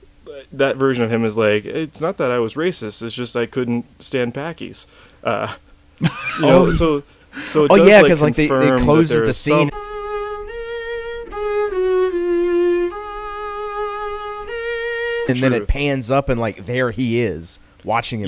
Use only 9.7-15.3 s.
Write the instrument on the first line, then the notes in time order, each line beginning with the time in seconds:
viola
9.72 G#4
10.48 A#4
11.31 G#4
11.71 F#4
12.10 F4
12.90 G#4
14.48 A#4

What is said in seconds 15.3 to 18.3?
and then it pans up and like there he is watching Yeah.